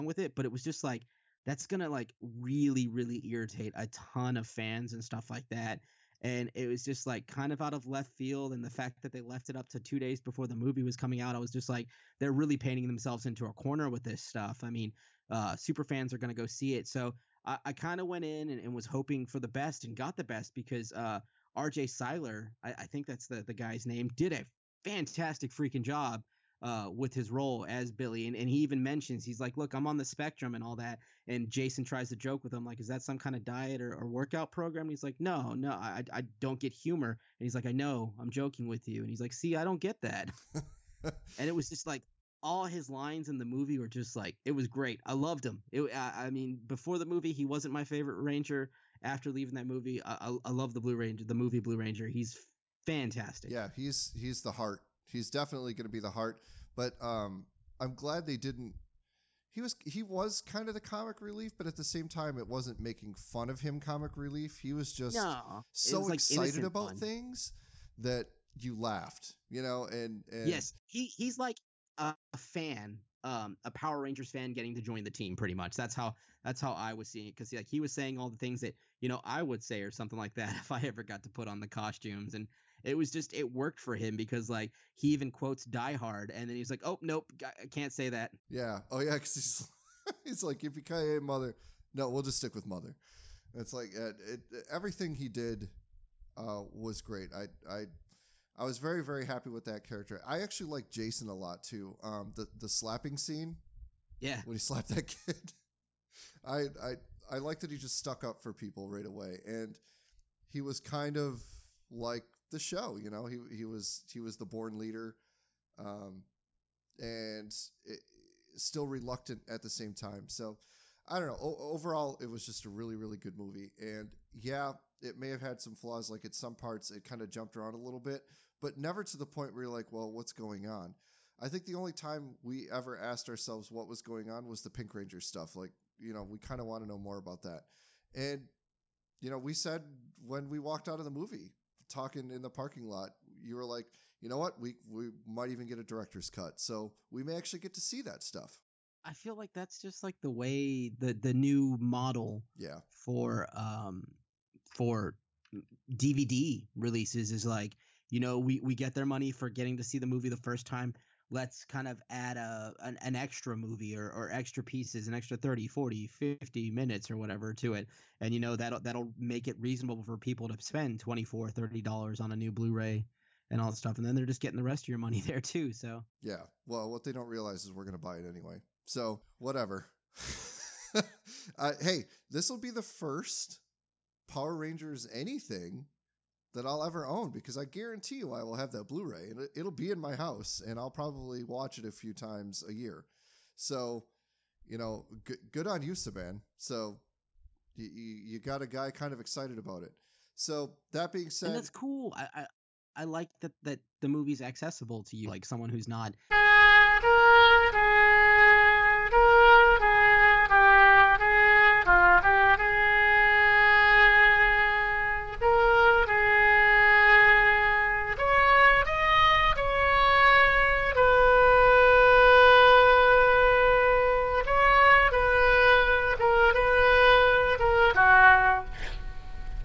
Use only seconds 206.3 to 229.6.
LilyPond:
\new Staff \with { instrumentName = "oboe" } { \time 4/4 \tempo 4 = 86 gis'4 ais'4 gis'2 | ais'4 gis'4 g'4 gis'4 | f'8 g'8 gis'2.~ | gis'4 ais'4 gis'2~ |
gis'4 cis''4 dis''4 cis''4~ | cis''4 b'2.~ | b'2 cis''4 b'4~ | b'8 ais'8 b'4. ais'8 fis'4 | }